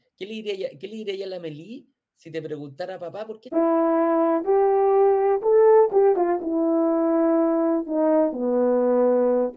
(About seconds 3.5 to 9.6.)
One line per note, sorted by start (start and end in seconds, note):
3.52 4.44 E4
4.44 5.41 G4
5.42 5.90 A4
5.91 6.15 G4
6.15 6.40 F4
6.41 7.86 E4
7.86 8.32 D#4
8.32 9.53 B3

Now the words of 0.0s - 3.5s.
¿Qué le diría, qué le diría a la Amelie si te preguntara, papá, ¿por qué